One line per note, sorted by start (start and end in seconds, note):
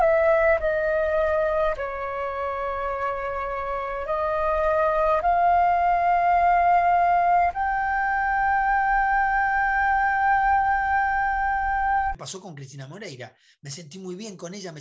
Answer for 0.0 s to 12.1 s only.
0.00 0.58 E5
0.60 1.75 D#5
1.76 4.06 C#5
4.06 5.21 D#5
5.22 7.53 F5
7.53 12.14 G5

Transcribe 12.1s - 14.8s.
pasó con Cristina Moreira. Me sentí muy bien con ella, me